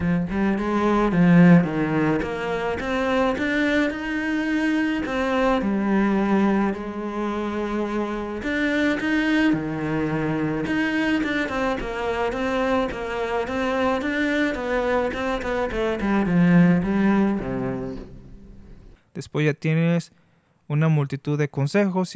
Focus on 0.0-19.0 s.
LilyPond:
\new Staff \with { instrumentName = "cello" } { \time 4/4 \tempo 4 = 107 f8 g8 gis4 f4 dis4 | ais4 c'4 d'4 dis'4~ | dis'4 c'4 g2 | gis2. d'4 |
dis'4 dis2 dis'4 | d'8 c'8 ais4 c'4 ais4 | c'4 d'4 b4 c'8 b8 | a8 g8 f4 g4 c4 | }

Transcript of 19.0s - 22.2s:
Después ya tienes una multitud de consejos